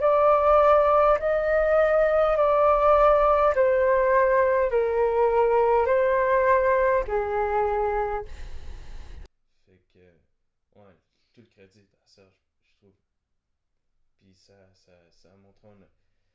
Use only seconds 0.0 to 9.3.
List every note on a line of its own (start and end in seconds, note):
0.00 1.18 D5
1.19 2.36 D#5
2.36 3.54 D5
3.55 4.70 C5
4.70 5.86 A#4
5.86 7.04 C5
7.07 8.25 G#4